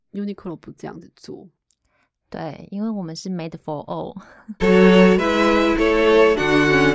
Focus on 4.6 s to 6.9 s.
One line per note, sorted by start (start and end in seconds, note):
4.60 5.16 F#3
4.60 5.20 F#4
4.60 5.17 A4
4.60 5.18 C#5
5.16 5.75 G#3
5.16 6.36 E4
5.16 5.76 B4
5.16 5.77 E5
5.77 6.36 A3
5.77 6.36 A4
5.77 6.37 C#5
6.36 6.94 D3
6.36 6.65 D4
6.36 6.94 F#4
6.36 6.94 F#5
6.69 6.94 C#4